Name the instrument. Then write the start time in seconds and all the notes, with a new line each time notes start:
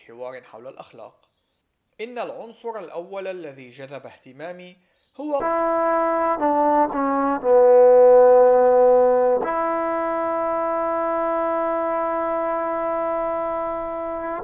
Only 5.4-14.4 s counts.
trombone
5.40 E4
6.39 D4
6.92 C#4
7.41 B3
9.43 E4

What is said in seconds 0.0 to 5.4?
حوار حول الأخلاق. إن العنصر الأول الذي جذب اهتمامي هو